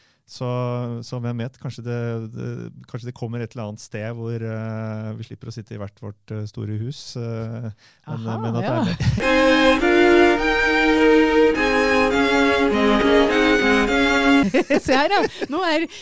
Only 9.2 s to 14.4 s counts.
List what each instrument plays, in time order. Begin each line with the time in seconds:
9.20 cello C4, viola D#4, violin C5 G#5
9.79 cello D4, viola F4, violin A#4 F5
10.37 viola D#4, cello D#4, violin G5
10.97 violin A#4
11.54 cello C4, violin G#4 G#5
12.10 viola C#4, cello C#4, violin F5
12.70 cello G#3, viola C4, violin D#5
13.01 cello A#3, viola C#4
13.28 cello C4, viola D#4, violin F#5
13.60 cello G#3, viola C4
13.86 viola C#4, cello C#4, violin F5